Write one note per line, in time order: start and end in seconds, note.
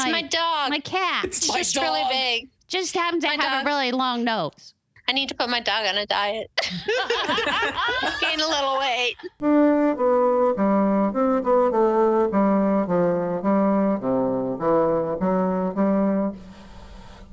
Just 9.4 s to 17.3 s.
9.40 9.96 D4
9.96 10.54 B3
10.56 11.13 G3
11.13 11.42 C4
11.43 11.71 B3
11.71 12.28 A3
12.31 12.86 G3
12.86 13.41 F3
13.41 13.99 G3
13.99 14.57 C3
14.59 15.16 E3
15.19 15.74 F#3
15.74 16.32 G3